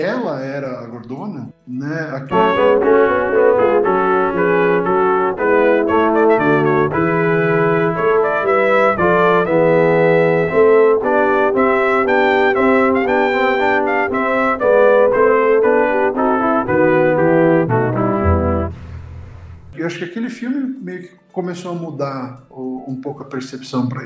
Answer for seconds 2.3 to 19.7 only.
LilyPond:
<<
  \new Staff \with { instrumentName = "trumpet" } { \time 4/4 \tempo 4 = 117 cis''4 fis'4. gis'8 a'4 | b'4 a'4 b'4 cis''8 d''16 e''16 | d''8 cis''8 b'2 cis''8 d''8 | e''4 d''4 e''2~ |
e''4 d''4 e''4 g''4 | e''8. f''16 g''4. f''8 e''4 | d''4 c''4 b'4 a'4 | b'4 g'4 fis'8 e'4. | }
  \new Staff \with { instrumentName = "horn" } { \time 4/4 cis'2~ cis'8 f'8 fis'4 | gis'4 fis'4 e'2 | fis'4 gis'2 a'4 | b'4 a'4 gis'2 |
a'4 g'2.~ | g'1 | b'4. a'4 g'8 fis'8 e'8 | fis'4 e'4 dis'4 b4 | }
  \new Staff \with { instrumentName = "trombone" } { \time 4/4 a8 b8 cis'4 b4 cis'4~ | cis'2 b4 a4~ | a4 e'2.~ | e'4 f'4 b2 |
c'4 d'4 c'4 d'4 | c'4 d'8 c'8 d'4 c'4 | b4 c'4 d'4 dis'8 e'8 | b2 a8 g4. | }
  \new Staff \with { instrumentName = "tuba" } { \time 4/4 fis8 gis8 a8 b8 a8 gis8 fis4 | f4 fis4 gis4 a4 | d4 e2 a4 | g4 f4 e2 |
a4 b4 c'4 b4 | c'4 b2 c'4 | gis4 a4 b4 c'4 | dis4 e4 b,4 e,4 | }
>>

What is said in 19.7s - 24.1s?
Eu acho que aquele filme meio que começou a mudar um pouco a percepção pra